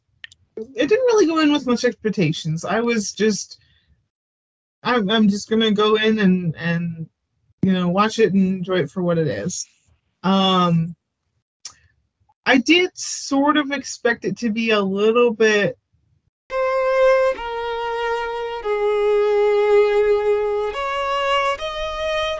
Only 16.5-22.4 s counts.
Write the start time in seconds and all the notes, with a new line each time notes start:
16.50 C5
17.36 A#4
18.62 G#4
20.73 C#5
21.59 D#5